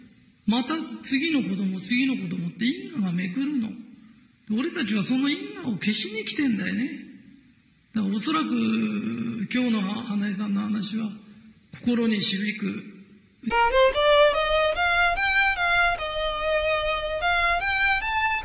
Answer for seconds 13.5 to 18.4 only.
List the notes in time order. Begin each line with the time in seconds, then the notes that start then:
13.50 A#4
13.71 C5
13.94 D5
14.33 D#5
14.75 F5
15.16 G5
15.56 F5
15.98 D#5
17.21 F5
17.60 G5
18.01 A5